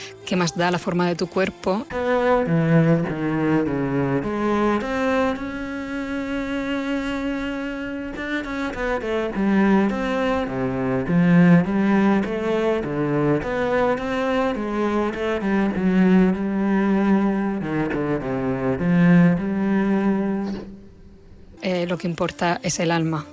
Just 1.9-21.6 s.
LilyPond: \new Staff \with { instrumentName = "cello" } { \time 4/4 \tempo 4 = 103 b4 e4 dis4 cis4 | gis4 c'4 cis'2~ | cis'2~ cis'8. d'8 cis'8 b16~ | b16 a8 g4 c'4 c4 f16~ |
f8. g4 a4 d4 b16~ | b8. c'4 gis4 a8 g8 fis16~ | fis8. g2~ g16 dis8 d8 | c4 f4 g2 | }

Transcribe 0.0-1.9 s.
¿Qué más da la forma de tu cuerpo?